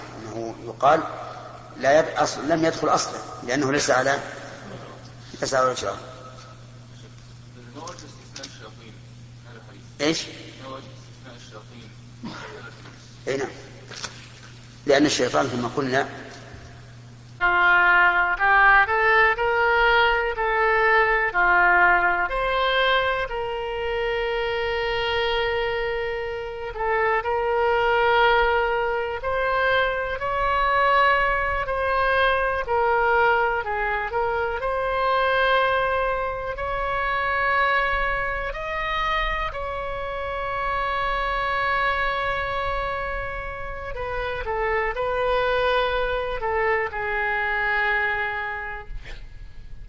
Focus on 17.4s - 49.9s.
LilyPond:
\new Staff \with { instrumentName = "oboe" } { \time 4/4 \tempo 4 = 61 f'4 g'8 a'8 ais'4 a'4 | f'4 c''4 ais'2~ | ais'4. a'8 ais'2 | c''4 cis''4. c''4 ais'8~ |
ais'8 gis'8 ais'8 c''2 cis''8~ | cis''4. dis''4 cis''4.~ | cis''2. b'8 a'8 | b'4. a'8 gis'2 | }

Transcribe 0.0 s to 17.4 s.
أنه يقال لا يب... أصل... لم يدخل أصلا لأنه ليس على ليس على وجه إيش؟ إي نعم. لأن الشيطان كما قلنا